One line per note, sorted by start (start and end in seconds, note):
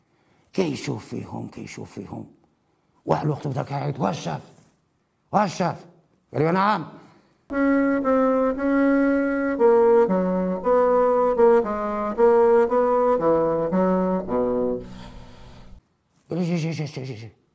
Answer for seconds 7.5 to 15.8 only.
7.50 8.02 C#4
8.03 8.54 C4
8.56 9.58 C#4
9.58 10.07 A#3
10.07 10.59 F#3
10.63 11.36 B3
11.36 11.62 A#3
11.63 12.15 G#3
12.16 12.68 A#3
12.68 13.18 B3
13.18 13.70 E3
13.71 14.22 F#3
14.27 14.78 B2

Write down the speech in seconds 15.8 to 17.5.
قال جي جي جي جي جي جي.